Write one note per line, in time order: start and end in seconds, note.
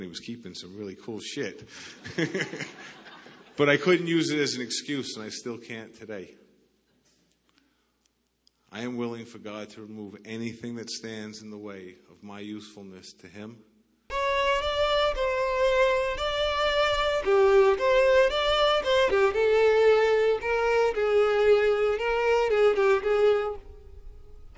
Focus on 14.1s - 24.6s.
14.10 14.61 C#5
14.61 15.14 D5
15.15 16.17 C5
16.17 17.22 D5
17.25 17.77 G4
17.78 18.30 C5
18.30 18.82 D5
18.83 19.10 C5
19.10 19.33 G4
19.33 20.38 A4
20.41 20.93 A#4
20.94 21.98 G#4
21.98 22.50 A#4
22.50 22.76 G#4
22.76 23.02 G4
23.03 23.55 G#4